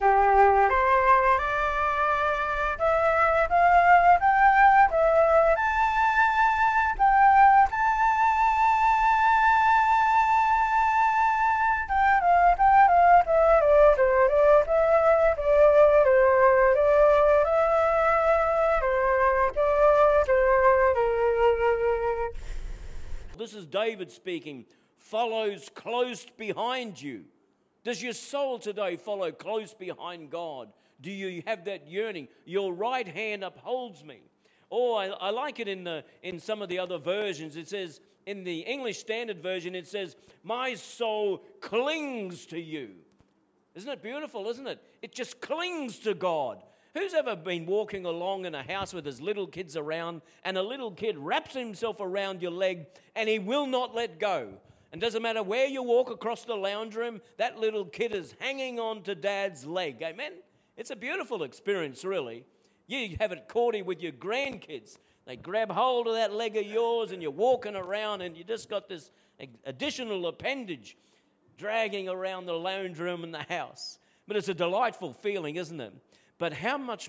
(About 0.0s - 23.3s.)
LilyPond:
\new Staff \with { instrumentName = "flute" } { \time 4/4 \tempo 4 = 86 g'4 c''4 d''2 | e''4 f''4 g''4 e''4 | a''2 g''4 a''4~ | a''1~ |
a''4 g''8 f''8 g''8 f''8 e''8 d''8 | c''8 d''8 e''4 d''4 c''4 | d''4 e''2 c''4 | d''4 c''4 ais'2 | }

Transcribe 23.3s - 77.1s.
this is David speaking, follows close behind you. Does your soul today follow close behind God? Do you have that yearning? Your right hand upholds me. Oh, I, I like it in, the, in some of the other versions. It says, in the English Standard Version, it says, My soul clings to you. Isn't it beautiful, isn't it? It just clings to God. Who's ever been walking along in a house with his little kids around and a little kid wraps himself around your leg and he will not let go? And doesn't matter where you walk across the lounge room, that little kid is hanging on to dad's leg. Amen? It's a beautiful experience, really. You have it cordy with your grandkids. They grab hold of that leg of yours and you're walking around and you just got this additional appendage dragging around the lounge room in the house. But it's a delightful feeling, isn't it? But how much